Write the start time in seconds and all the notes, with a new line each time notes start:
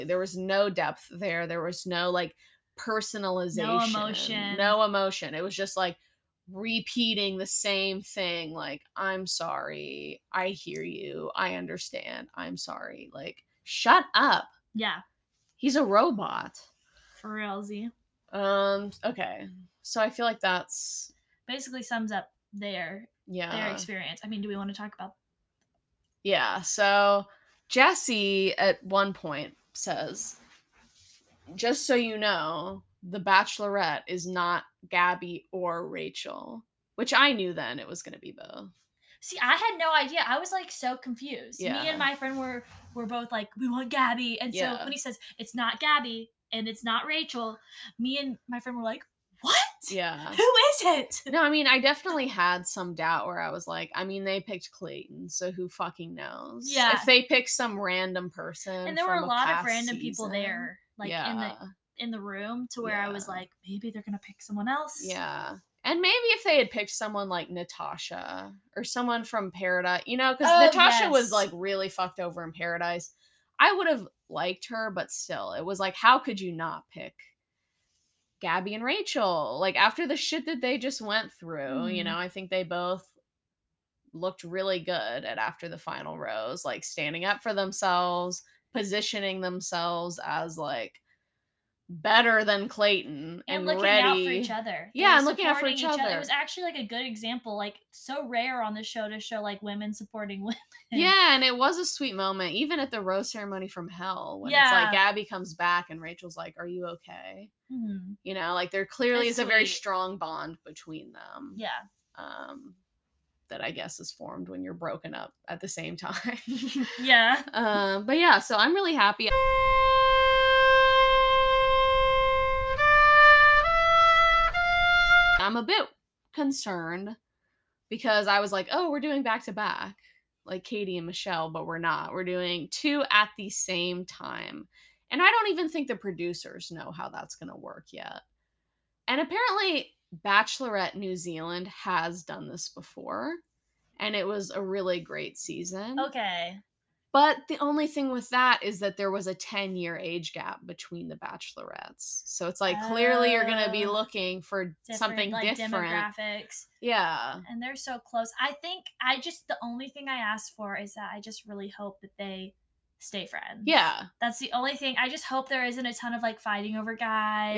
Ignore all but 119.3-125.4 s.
119.30 C5
122.77 D5
123.63 E5
124.53 F5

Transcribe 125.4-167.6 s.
I'm a bit concerned because I was like, "Oh, we're doing back to back." Like Katie and Michelle, but we're not. We're doing two at the same time. And I don't even think the producers know how that's going to work yet. And apparently, Bachelorette New Zealand has done this before, and it was a really great season. Okay. But the only thing with that is that there was a 10 year age gap between the Bachelorettes. So it's like clearly you're going to be Oh. looking for Different, something like different. demographics. Yeah. And they're so close. I think I just the only thing I ask for is that I just really hope that they stay friends. Yeah, That's the only thing. I just hope there isn't a ton of like fighting over guys.